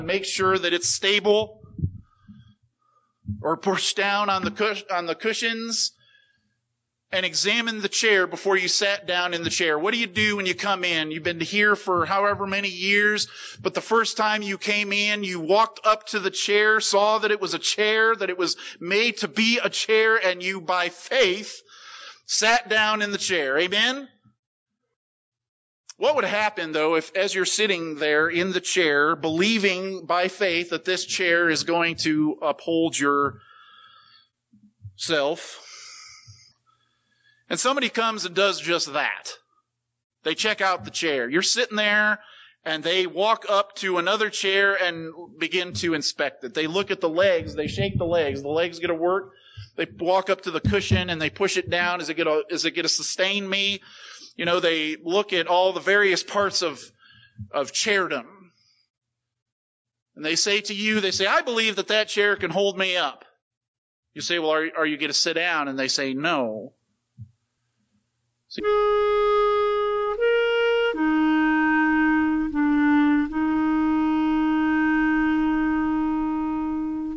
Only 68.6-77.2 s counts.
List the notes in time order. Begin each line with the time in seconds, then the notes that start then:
68.60 G#4
70.17 A#4
70.94 D#4
72.50 D4
73.28 D#4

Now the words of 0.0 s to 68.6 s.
of make sure that it's stable or push down on the, cush- on the cushions and examine the chair before you sat down in the chair. What do you do when you come in? You've been here for however many years, but the first time you came in, you walked up to the chair, saw that it was a chair, that it was made to be a chair, and you by faith sat down in the chair. Amen? What would happen though if as you're sitting there in the chair, believing by faith that this chair is going to uphold your self, and somebody comes and does just that. They check out the chair. You're sitting there and they walk up to another chair and begin to inspect it. They look at the legs, they shake the legs, the legs get to work. They walk up to the cushion and they push it down. Is it gonna, is it gonna sustain me? You know, they look at all the various parts of, of chairdom. And they say to you, they say, I believe that that chair can hold me up. You say, well, are, are you going to sit down? And they say, no. So